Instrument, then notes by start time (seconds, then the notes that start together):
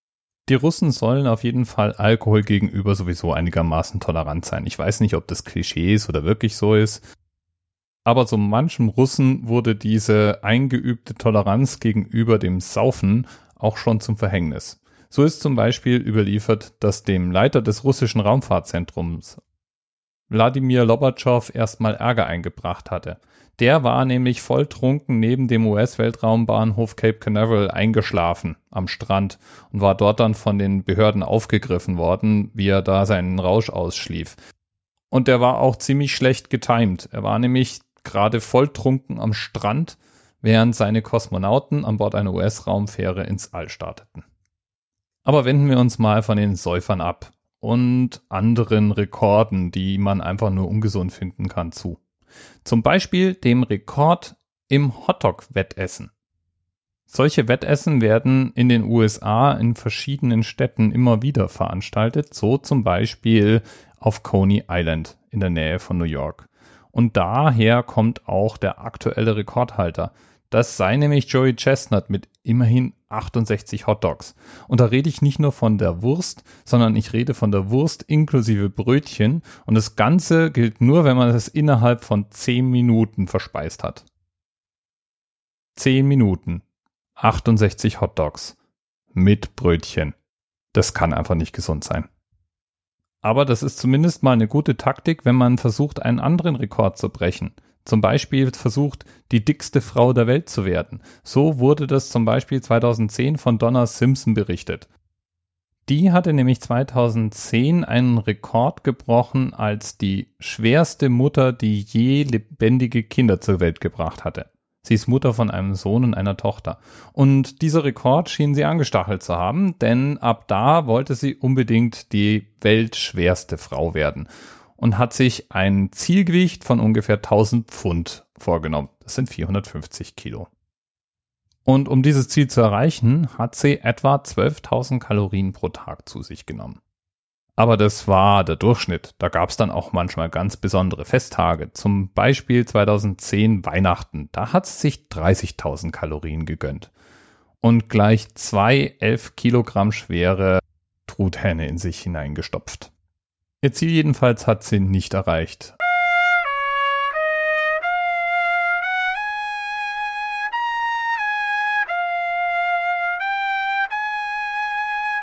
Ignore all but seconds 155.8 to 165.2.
trumpet
155.80 F5
156.44 C#5
157.13 D#5
157.82 F5
158.82 F#5
159.15 G#5
160.52 A#5
161.17 G#5
161.87 F5
163.20 G5
163.90 G#5